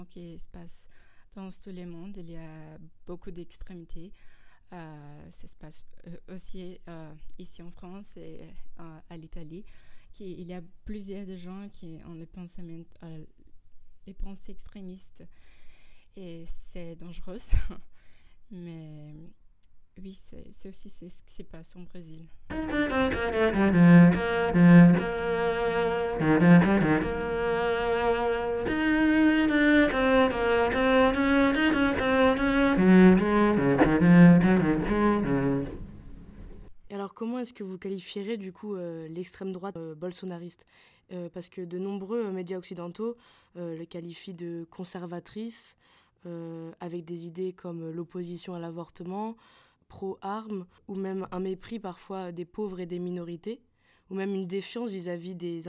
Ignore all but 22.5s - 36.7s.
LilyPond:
\new Staff \with { instrumentName = "cello" } { \time 4/4 \tempo 4 = 146 dis'8 d'8 c'8 ais8 a8 g8 f4 | ais4 f4 ais2~ | ais4 dis8 f8 g8 dis8 ais4~ | ais2. dis'4~ |
dis'4 d'4 c'4 ais4 | c'4 cis'4 dis'8 cis'8 c'4 | cis'4 fis4 gis4 cis8 dis8 | f4 fis8 dis8 gis4 cis4 | }